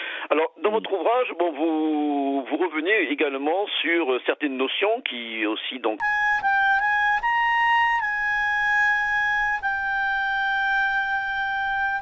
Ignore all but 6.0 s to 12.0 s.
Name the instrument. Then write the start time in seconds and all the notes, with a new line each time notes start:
clarinet
6.00 G#5
6.41 G5
6.79 G#5
7.21 A#5
8.00 G#5
9.61 G5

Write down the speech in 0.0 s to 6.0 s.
Alors, dans votre ouvrage, bon, vous, vous revenez également sur certaines notions qui aussi, donc,